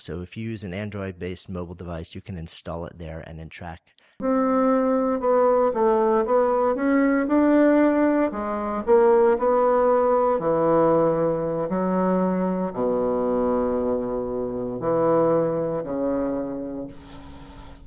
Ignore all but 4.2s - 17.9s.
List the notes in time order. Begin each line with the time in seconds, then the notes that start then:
4.20 C4
5.20 B3
5.73 A3
6.25 B3
6.75 C#4
7.27 D4
8.31 G#3
8.86 A#3
9.38 B3
10.39 E3
11.69 F#3
12.73 B2
14.79 E3
15.83 C#3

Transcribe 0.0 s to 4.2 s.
So if you use an Android based mobile device, you can install it there and then track